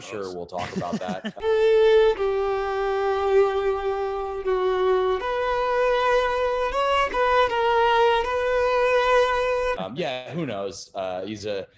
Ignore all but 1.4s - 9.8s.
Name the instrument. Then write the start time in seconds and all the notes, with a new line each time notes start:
violin
1.40 A4
2.16 G4
4.44 F#4
5.20 B4
6.72 C#5
7.12 B4
7.49 A#4
8.24 B4